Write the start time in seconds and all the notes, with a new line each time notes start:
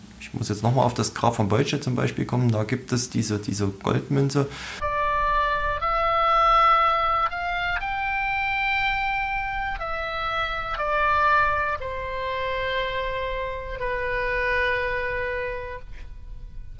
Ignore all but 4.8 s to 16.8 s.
4.80 D5
5.80 E5
7.29 F5
7.80 G5
9.79 E5
10.77 D5
11.80 C5
13.79 B4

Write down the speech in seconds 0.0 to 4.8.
Ich muss jetzt nochmal auf das Grab von Beutsche zum Beispiel kommen. Da gibt es diese, diese Goldmünze,